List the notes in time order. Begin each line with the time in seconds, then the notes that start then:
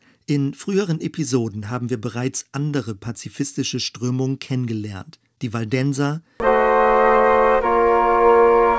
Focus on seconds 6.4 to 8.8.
6.40 A3 F#4 C5 D#5
7.61 A#3 F4 A#4 C#5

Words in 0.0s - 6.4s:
In früheren Episoden haben wir bereits andere pazifistische Strömungen kennengelernt. Die Waldenser,